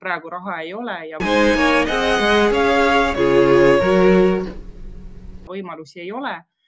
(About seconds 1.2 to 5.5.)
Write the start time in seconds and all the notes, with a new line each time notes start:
1.20 G#3 D#4 C5 G#5
1.54 A#3 C#5
1.85 C4 G#4 D#5 F#5
2.19 G#3
2.50 C#4 C#5 F5
3.14 C#3 F4 G#4 C#5
3.79 F#3 F#4 A#4